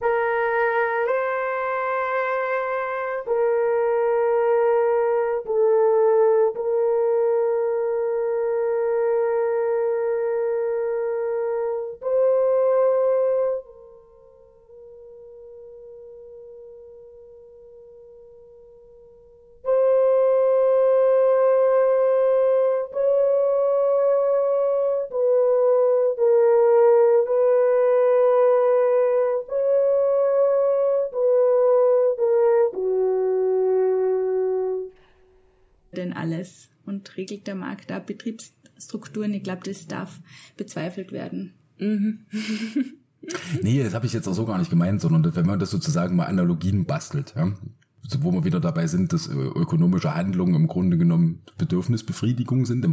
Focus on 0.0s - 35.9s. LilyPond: \new Staff \with { instrumentName = "horn" } { \time 4/4 \tempo 4 = 55 ais'4 c''2 ais'4~ | ais'4 a'4 ais'2~ | ais'2. c''4~ | c''8 ais'2.~ ais'8~ |
ais'2 c''2~ | c''4 cis''2 b'4 | ais'4 b'2 cis''4~ | cis''8 b'4 ais'8 fis'2 | }